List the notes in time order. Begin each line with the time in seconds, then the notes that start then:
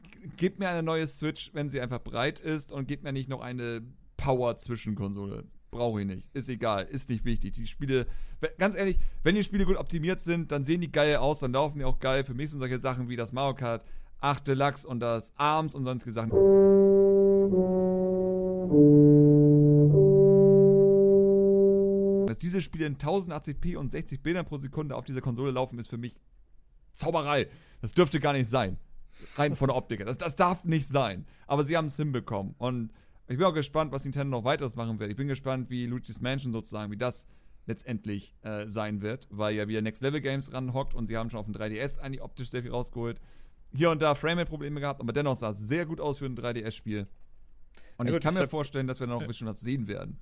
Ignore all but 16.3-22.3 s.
16.32 G3
17.49 F#3
18.70 D3
19.92 G3